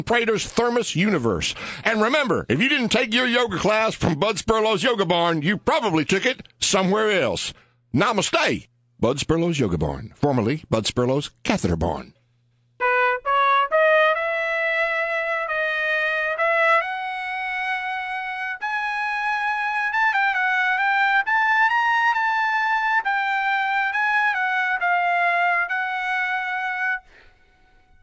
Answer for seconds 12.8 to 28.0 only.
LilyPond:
\new Staff \with { instrumentName = "trumpet" } { \time 4/4 \tempo 4 = 135 b'4 cis''4 dis''4 e''4~ | e''2 dis''2 | e''4 fis''2.~ | fis''4 gis''2. |
a''8 g''8 fis''4 g''4 a''4 | ais''4 a''2 g''4~ | g''4 gis''4 fis''4 f''4~ | f''4 fis''2. | }